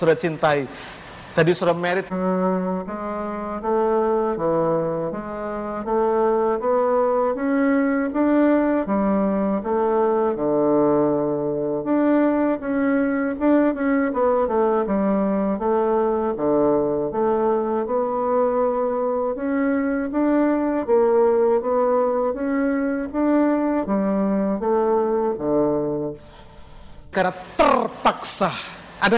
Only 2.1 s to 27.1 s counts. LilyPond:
\new Staff \with { instrumentName = "bassoon" } { \time 4/4 \tempo 4 = 80 fis4 gis4 a4 e4 | gis4 a4 b4 cis'4 | d'4 g4 a4 d4~ | d4 d'4 cis'4 d'8 cis'8 |
b8 a8 g4 a4 d4 | a4 b2 cis'4 | d'4 ais4 b4 cis'4 | d'4 g4 a4 d4 | }